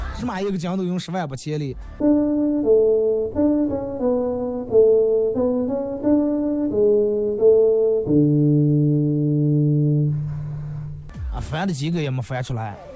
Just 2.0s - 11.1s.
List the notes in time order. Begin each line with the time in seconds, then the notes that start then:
2.00 D4
2.63 A3
3.35 D4
3.69 C#4
3.99 B3
4.70 A3
5.34 B3
5.68 C#4
6.03 D4
6.70 G#3
7.38 A3
8.06 D3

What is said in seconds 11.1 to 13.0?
啊，翻了几个也没翻出来，